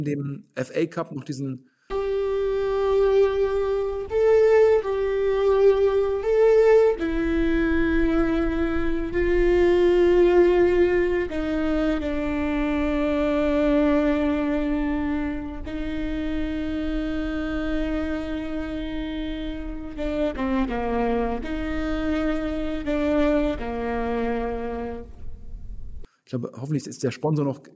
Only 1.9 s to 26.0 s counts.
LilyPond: \new Staff \with { instrumentName = "viola" } { \time 4/4 \tempo 4 = 83 g'2. a'4 | g'2 a'4 e'4~ | e'2 f'2~ | f'4 dis'4 d'2~ |
d'2. dis'4~ | dis'1~ | dis'4 d'8 c'8 ais4 dis'4~ | dis'4 d'4 ais2 | }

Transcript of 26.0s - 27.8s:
ich glaube, hoffentlich ist der Sponsor noch